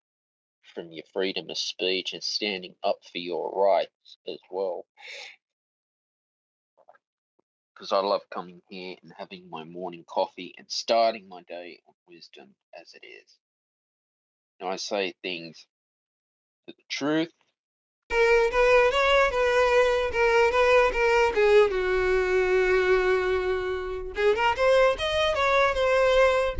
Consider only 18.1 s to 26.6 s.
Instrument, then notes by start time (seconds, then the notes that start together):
violin
18.10 A#4
18.51 B4
18.91 C#5
19.30 B4
20.12 A#4
20.51 B4
20.92 A#4
21.34 G#4
21.71 F#4
24.15 G#4
24.35 A#4
24.56 C5
24.98 D#5
25.34 C#5
25.74 C5